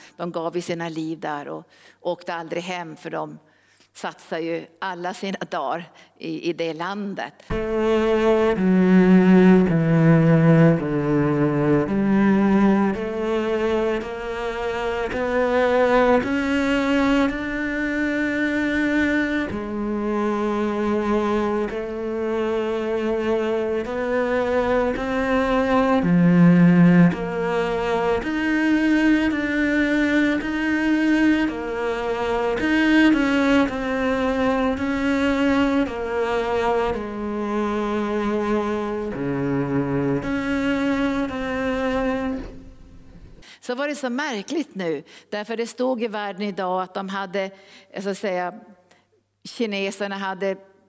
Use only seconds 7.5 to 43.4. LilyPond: \new Staff \with { instrumentName = "cello" } { \time 4/4 \tempo 4 = 55 a4 fis4 e4 d4 | g4 a4 ais4 b4 | cis'4 d'2 gis4~ | gis4 a2 b4 |
c'4 f4 ais4 dis'4 | d'4 dis'4 ais4 dis'8 cis'8 | c'4 cis'4 ais4 gis4~ | gis4 cis4 cis'4 c'4 | }